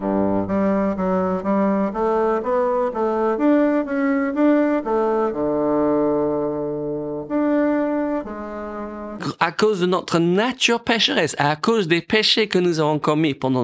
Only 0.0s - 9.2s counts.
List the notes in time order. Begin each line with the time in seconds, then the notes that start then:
0.00 G2
0.47 G3
0.96 F#3
1.43 G3
1.93 A3
2.42 B3
2.93 A3
3.37 D4
3.85 C#4
4.34 D4
4.84 A3
5.32 D3
7.28 D4
8.24 G#3